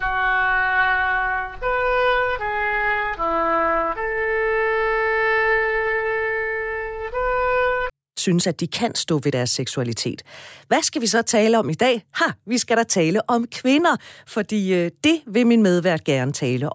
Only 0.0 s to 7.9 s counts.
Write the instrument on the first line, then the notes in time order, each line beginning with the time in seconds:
oboe
0.00 F#4
1.61 B4
2.39 G#4
3.17 E4
3.95 A4
7.12 B4